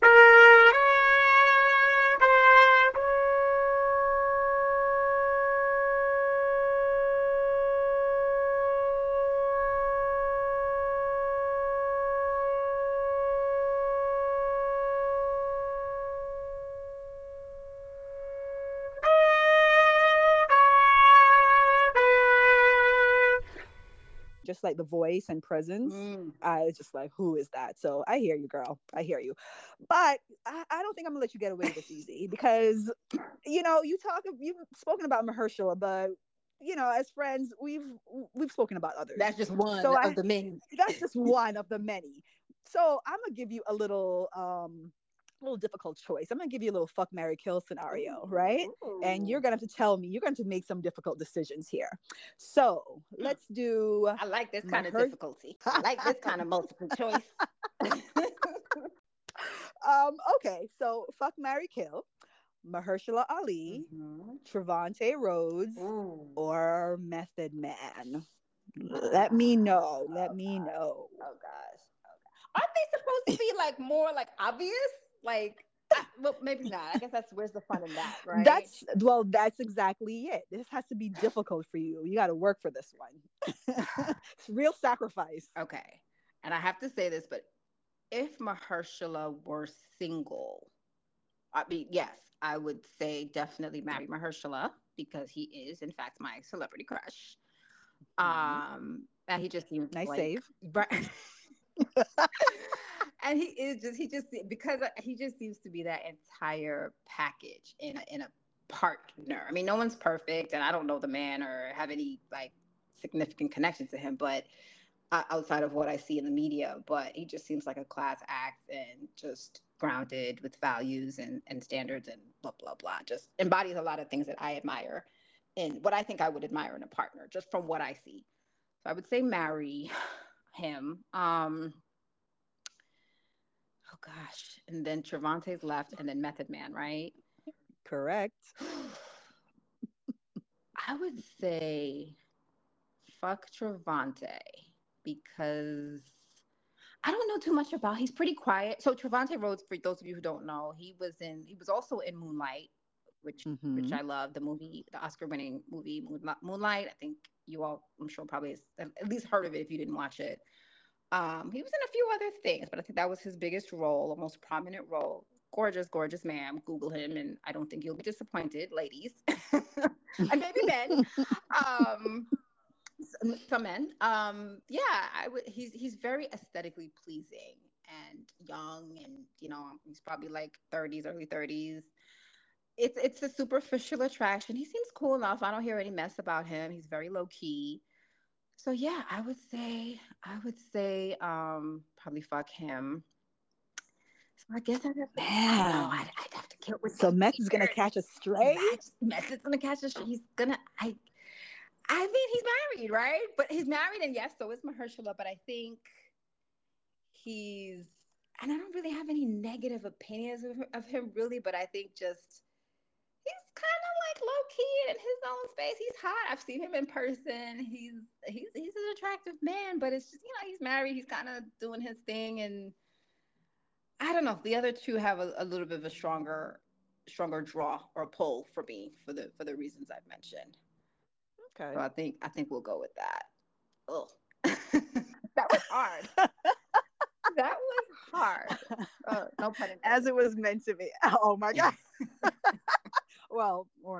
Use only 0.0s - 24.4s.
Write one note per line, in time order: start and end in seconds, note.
0.02 0.72 A#4
0.72 2.18 C#5
2.20 2.93 C5
2.94 19.02 C#5
19.02 20.49 D#5
20.49 21.94 C#5
21.94 23.41 B4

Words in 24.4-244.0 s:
just like the voice and presence. Mm. I was just like, who is that? So I hear you, girl. I hear you, but I, I don't think I'm gonna let you get away with this easy because, you know, you talk, you've spoken about Mahershala, but you know, as friends, we've we've spoken about others. That's just one so of I, the many. That's just one of the many. So I'm gonna give you a little um a little difficult choice. I'm gonna give you a little fuck Mary Kill scenario, right? Ooh. And you're gonna have to tell me, you're going to have to make some difficult decisions here. So hmm. let's do I like this kind of difficulty. I like this kind of multiple choice. um, okay, so fuck Mary Kill. Mahershala Ali, mm-hmm. Trevante Rhodes, Ooh. or Method Man. Let me know. Let oh, me gosh. know. Oh gosh aren't they supposed to be like more like obvious? Like well, maybe not. I guess that's where's the fun in that, right? That's well, that's exactly it. This has to be difficult for you. You got to work for this one. it's real sacrifice. Okay, and I have to say this, but if Mahershala were single, I mean, yes, I would say definitely marry Mahershala because he is, in fact, my celebrity crush. Mm-hmm. Um, and he just seems nice like, save. And he is just he just because he just seems to be that entire package in a, in a partner. I mean, no one's perfect, and I don't know the man or have any like significant connection to him, but outside of what I see in the media, but he just seems like a class act and just grounded with values and, and standards and blah blah blah. Just embodies a lot of things that I admire and what I think I would admire in a partner, just from what I see. So I would say marry him. Um, oh gosh, and then Trevante's left, and then Method Man, right? Correct. I would say fuck Trevante because I don't know too much about. He's pretty quiet. So Trevante Rhodes, for those of you who don't know, he was in. He was also in Moonlight, which mm-hmm. which I love. The movie, the Oscar-winning movie Moonlight. I think you all, I'm sure, probably at least heard of it if you didn't watch it. Um, he was in a few other things, but I think that was his biggest role, a most prominent role. Gorgeous, gorgeous man. Google him, and I don't think you'll be disappointed, ladies, and maybe men. um, some men. Um, yeah, I would. He's he's very aesthetically pleasing and young, and you know, he's probably like 30s, early 30s it's it's a superficial attraction. He seems cool enough. I don't hear any mess about him. He's very low key. So yeah, I would say I would say um probably fuck him. So I guess I'd have to, I I'd, I'd have to kill with So Meth is gonna catch a stray. Meth is gonna catch a stray. He's gonna I I mean he's married, right? But he's married and yes, so is Mahershala, but I think he's and I don't really have any negative opinions of, of him really, but I think just he's kind of like low key in his own space. He's hot. I've seen him in person. He's he's he's an attractive man, but it's just you know he's married. He's kind of doing his thing, and I don't know. The other two have a, a little bit of a stronger stronger draw or pull for me for the for the reasons I've mentioned. Okay. So I think I think we'll go with that. Oh, that was hard. that was hard. Uh, no pun intended. As it was meant to be. Oh my god well, or